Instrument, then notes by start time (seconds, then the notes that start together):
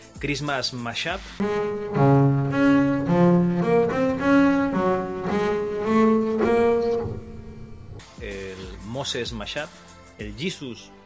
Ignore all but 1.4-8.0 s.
double bass
1.40 G#3
1.95 C#3
2.51 C#4
3.07 F3
3.62 A#3
3.91 C4
4.20 C#4
4.72 F#3
5.30 G#3
5.84 A3
6.44 A#3